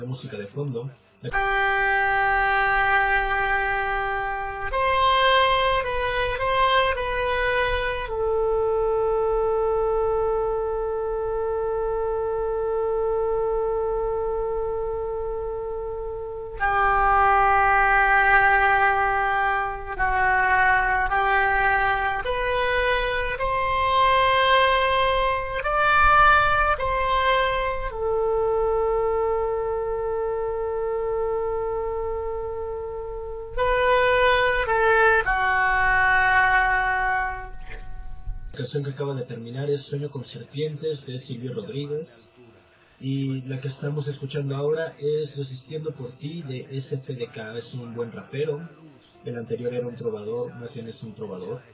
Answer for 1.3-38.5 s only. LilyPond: \new Staff \with { instrumentName = "oboe" } { \time 4/4 \tempo 4 = 53 g'2. c''4 | b'8 c''8 b'4 a'2~ | a'1~ | a'4. g'2~ g'8~ |
g'8 fis'4 g'4 b'4 c''8~ | c''4. d''4 c''4 a'8~ | a'1~ | a'8 b'4 a'8 fis'2 | }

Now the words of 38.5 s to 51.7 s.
canción que acaba de terminar es Sueño con Serpientes de Silvio Rodríguez. Y la que estamos escuchando ahora es Resistiendo por ti de SFDK. Es un buen rapero. El anterior era un trovador, más bien es un trovador.